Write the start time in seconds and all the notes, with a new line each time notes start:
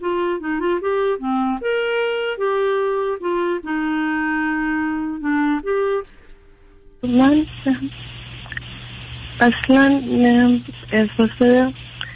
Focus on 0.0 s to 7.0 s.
0.00 F4
0.40 D#4
0.59 F4
0.81 G4
1.18 C4
1.61 A#4
2.37 G4
3.20 F4
3.63 D#4
5.20 D4
5.62 G4